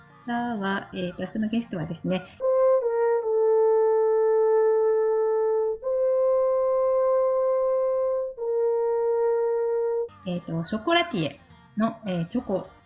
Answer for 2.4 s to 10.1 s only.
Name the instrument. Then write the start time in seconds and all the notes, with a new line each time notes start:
horn
2.40 C5
2.81 A#4
3.23 A4
5.82 C5
8.37 A#4